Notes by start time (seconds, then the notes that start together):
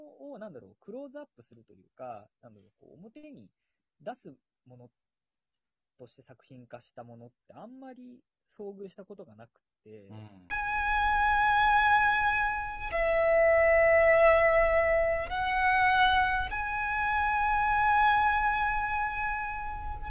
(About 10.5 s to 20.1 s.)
10.50 G#5
12.91 E5
15.29 F#5
16.50 G#5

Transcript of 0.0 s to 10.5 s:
を、なんだろう、クローズアップするというか、なんだろう、こう表に出すものとして作品化したものってあんまり遭遇したことがなくて、うん。